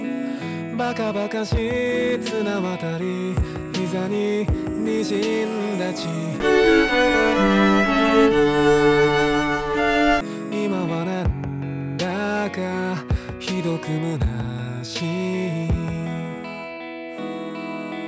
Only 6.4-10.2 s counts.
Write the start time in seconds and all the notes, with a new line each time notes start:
6.40 D4 F#4 A4 F#5
6.63 C#4 E4
6.88 B3 D4 B4
7.12 A3
7.34 G3 E5
7.84 A3 C#4 A4
8.30 D3 D4 F#5
9.73 D4 F5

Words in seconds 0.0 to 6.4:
バカバカしい綱渡り。膝に滲んだ血